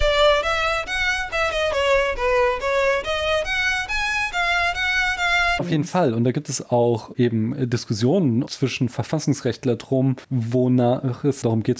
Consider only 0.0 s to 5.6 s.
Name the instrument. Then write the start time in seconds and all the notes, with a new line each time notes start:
violin
0.00 D5
0.42 E5
0.86 F#5
1.32 E5
1.51 D#5
1.72 C#5
2.16 B4
2.60 C#5
3.04 D#5
3.44 F#5
3.88 G#5
4.32 F5
4.74 F#5
5.17 F5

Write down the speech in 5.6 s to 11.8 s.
Auf jeden Fall. Und da gibt es auch eben äh, Diskussionen zwischen Verfassungsrechtler drum, wonach es darum geht,